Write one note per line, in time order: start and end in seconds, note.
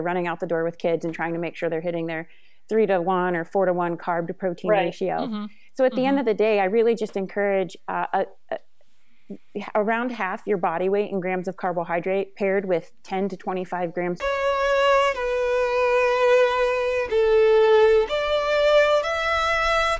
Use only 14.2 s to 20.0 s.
14.20 15.14 C#5
15.14 17.08 B4
17.10 18.07 A4
18.08 19.03 D5
19.03 19.99 E5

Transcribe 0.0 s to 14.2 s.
running out the door with kids and trying to make sure they're hitting their three to one or four to one carb to protein right. ratio. Mm-hmm. So at the mm-hmm. end of the day, I really just encourage uh, a, a, around half your body weight in grams of carbohydrate paired with 10 to 25 grams